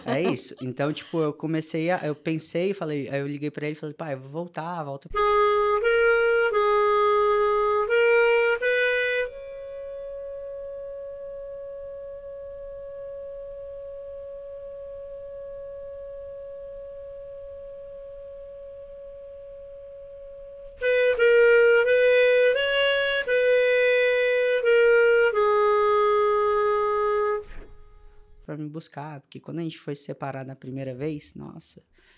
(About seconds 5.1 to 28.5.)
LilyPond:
\new Staff \with { instrumentName = "clarinet" } { \time 4/4 \tempo 4 = 86 gis'4 ais'4 gis'2 | ais'4 b'4 cis''2~ | cis''1~ | cis''1~ |
cis''1~ | cis''2~ cis''8 b'8 ais'4 | b'4 cis''4 b'2 | ais'4 gis'2. | }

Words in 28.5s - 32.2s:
pra me buscar. Porque quando a gente foi se separar na primeira vez, nossa,